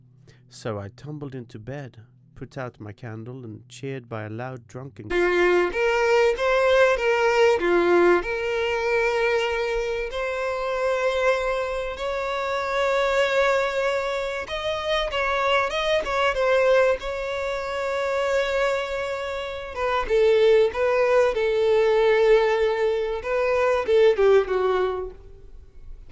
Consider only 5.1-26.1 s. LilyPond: \new Staff \with { instrumentName = "violin" } { \time 4/4 \tempo 4 = 96 f'4 ais'4 c''4 ais'4 | f'4 ais'2. | c''2. cis''4~ | cis''2. dis''4 |
cis''4 dis''8 cis''8 c''4 cis''4~ | cis''2.~ cis''8 b'8 | a'4 b'4 a'2~ | a'4 b'4 a'8 g'8 fis'4 | }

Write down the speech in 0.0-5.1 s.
So I tumbled into bed, put out my candle, and cheered by a loud drunken